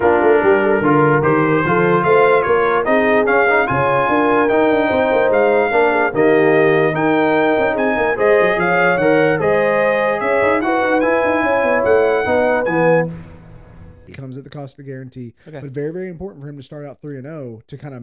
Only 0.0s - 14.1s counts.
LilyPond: <<
  \new Staff \with { instrumentName = "trumpet" } { \time 4/4 \tempo 4 = 147 ais'2. c''4~ | c''4 f''4 cis''4 dis''4 | f''4 gis''2 g''4~ | g''4 f''2 dis''4~ |
dis''4 g''2 gis''4 | dis''4 f''4 fis''4 dis''4~ | dis''4 e''4 fis''4 gis''4~ | gis''4 fis''2 gis''4 | }
  \new Staff \with { instrumentName = "horn" } { \time 4/4 f'4 g'8 a'8 ais'2 | a'4 c''4 ais'4 gis'4~ | gis'4 cis''4 ais'2 | c''2 ais'8 gis'8 g'4~ |
g'4 ais'2 gis'8 ais'8 | c''4 cis''2 c''4~ | c''4 cis''4 b'2 | cis''2 b'2 | }
  \new Staff \with { instrumentName = "trombone" } { \time 4/4 d'2 f'4 g'4 | f'2. dis'4 | cis'8 dis'8 f'2 dis'4~ | dis'2 d'4 ais4~ |
ais4 dis'2. | gis'2 ais'4 gis'4~ | gis'2 fis'4 e'4~ | e'2 dis'4 b4 | }
  \new Staff \with { instrumentName = "tuba" } { \time 4/4 ais8 a8 g4 d4 dis4 | f4 a4 ais4 c'4 | cis'4 cis4 d'4 dis'8 d'8 | c'8 ais8 gis4 ais4 dis4~ |
dis4 dis'4. cis'8 c'8 ais8 | gis8 fis8 f4 dis4 gis4~ | gis4 cis'8 dis'8 e'8 dis'8 e'8 dis'8 | cis'8 b8 a4 b4 e4 | }
>>